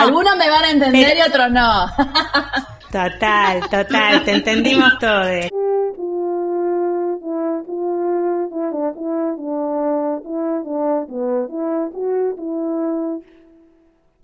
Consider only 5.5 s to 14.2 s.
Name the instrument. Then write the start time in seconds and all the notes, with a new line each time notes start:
horn
5.50 G4
5.97 F4
7.21 E4
7.67 F4
8.51 E4
8.72 D4
8.95 E4
9.37 D4
10.24 E4
10.64 D4
11.08 B3
11.48 E4
11.93 F#4
12.37 E4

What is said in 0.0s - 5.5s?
Algunos me van a entender Pero- y otros no. Total, total, te entendimos todos.